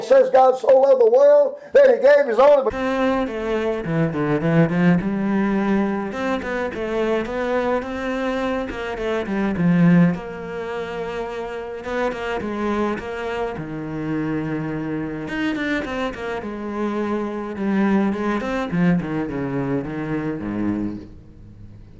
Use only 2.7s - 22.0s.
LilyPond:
\new Staff \with { instrumentName = "cello" } { \time 4/4 \tempo 4 = 105 c'4 a4 e8 d8 e8 f8 | g2 c'8 b8 a4 | b4 c'4. ais8 a8 g8 | f4 ais2. |
b8 ais8 gis4 ais4 dis4~ | dis2 dis'8 d'8 c'8 ais8 | gis2 g4 gis8 c'8 | f8 dis8 cis4 dis4 gis,4 | }